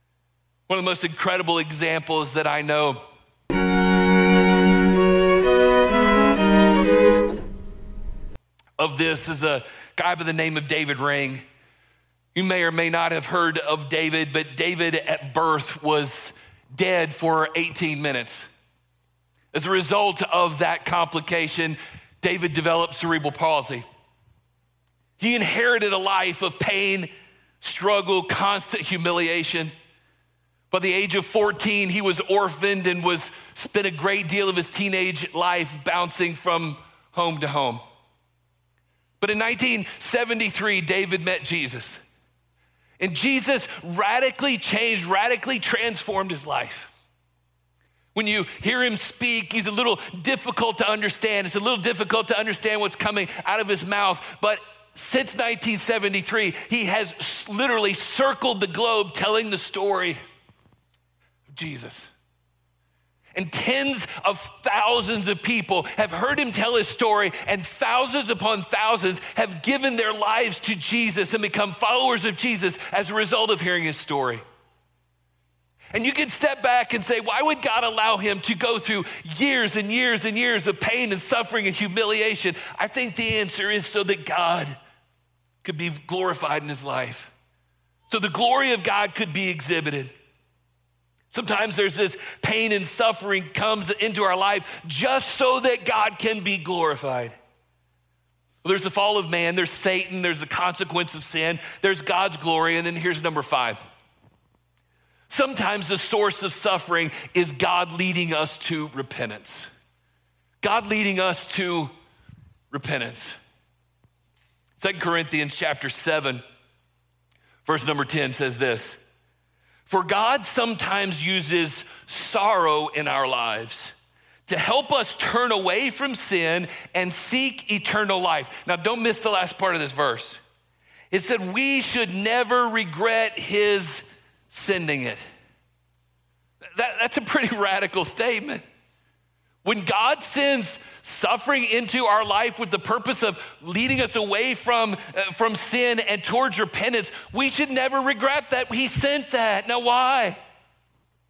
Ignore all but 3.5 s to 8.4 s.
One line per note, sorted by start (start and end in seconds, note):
3.50 5.42 F#3
3.50 4.93 C#4
3.50 5.40 A#4
3.50 4.95 F#5
4.93 5.89 F#4
4.93 5.42 C#5
5.42 5.88 B3
5.42 6.36 B4
5.42 5.90 D#5
5.88 6.36 G#3
5.88 6.13 B3
5.88 6.35 E5
6.13 6.37 C#4
6.35 6.84 G3
6.35 7.33 D#4
6.35 6.84 A#4
6.35 6.71 D#5
6.75 6.84 C#5
6.84 7.36 G#3
6.84 7.31 G#4
6.84 7.31 B4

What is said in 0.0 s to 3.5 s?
One of the most incredible examples that I know